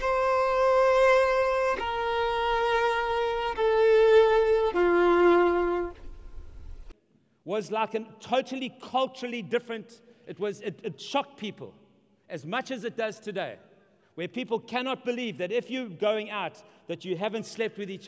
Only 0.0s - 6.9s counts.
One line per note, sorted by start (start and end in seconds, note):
0.00 1.76 C5
1.79 3.55 A#4
3.55 4.73 A4
4.73 5.90 F4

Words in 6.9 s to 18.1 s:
was like a totally culturally different, it, was, it, it shocked people as much as it does today, where people cannot believe that if you're going out, that you haven't slept with each